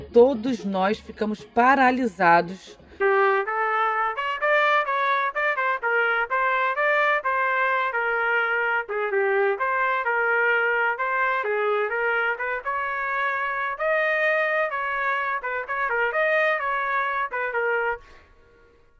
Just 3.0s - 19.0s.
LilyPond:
\new Staff \with { instrumentName = "trumpet" } { \time 4/4 \tempo 4 = 128 g'4 a'4. cis''8 d''4 | cis''4 d''8 c''8 ais'4 c''4 | d''4 c''4. ais'4.~ | ais'8 gis'8 g'4 c''4 ais'4~ |
ais'4 c''4 gis'4 ais'4 | b'8 cis''2~ cis''8 dis''4~ | dis''4 cis''4. b'8 cis''8 ais'8 | dis''4 cis''4. b'8 ais'4 | }